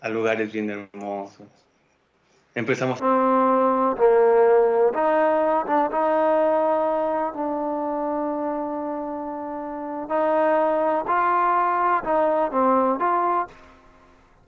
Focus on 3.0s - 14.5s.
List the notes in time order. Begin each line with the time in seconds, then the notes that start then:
3.00 C4
3.96 A#3
4.93 D#4
5.66 D4
5.91 D#4
7.33 D4
10.09 D#4
11.07 F4
12.03 D#4
12.51 C4
12.99 F4